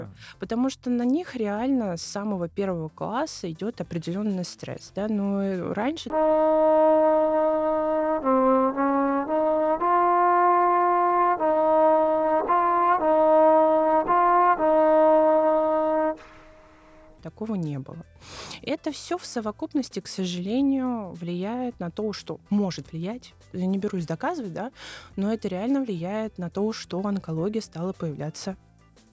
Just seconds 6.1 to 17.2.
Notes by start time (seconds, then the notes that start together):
6.10 D#4
8.21 C4
8.73 C#4
9.27 D#4
9.79 F4
11.38 D#4
12.47 F4
12.99 D#4
14.07 F4
14.57 D#4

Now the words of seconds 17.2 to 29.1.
такого не было. Это все в совокупности, к сожалению, влияет на то, что может влиять, я не берусь доказывать, да, но это реально влияет на то, что онкология стала появляться.